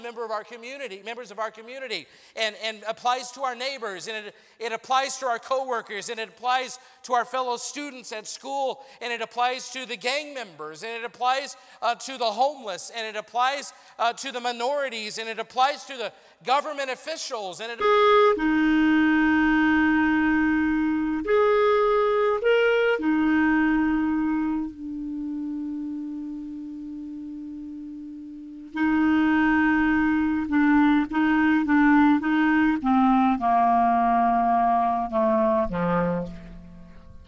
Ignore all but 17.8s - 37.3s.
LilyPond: \new Staff \with { instrumentName = "clarinet" } { \time 4/4 \tempo 4 = 104 gis'4 dis'2.~ | dis'2 gis'2 | ais'4 dis'2. | d'1~ |
d'2. dis'4~ | dis'2 d'4 dis'4 | d'4 dis'4 c'4 ais4~ | ais2 a4 f4 | }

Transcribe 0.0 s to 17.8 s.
member of our community, members of our community, and, and applies to our neighbors, and it, it applies to our coworkers, and it applies to our fellow students at school, and it applies to the gang members, and it applies uh, to the homeless, and it applies uh, to the minorities, and it applies to the government officials, and it